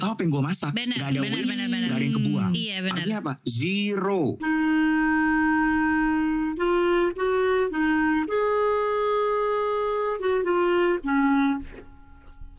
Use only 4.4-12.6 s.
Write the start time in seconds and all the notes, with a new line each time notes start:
4.40 D#4
6.57 F4
7.15 F#4
7.70 D#4
8.27 G#4
10.20 F#4
10.44 F4
11.03 C#4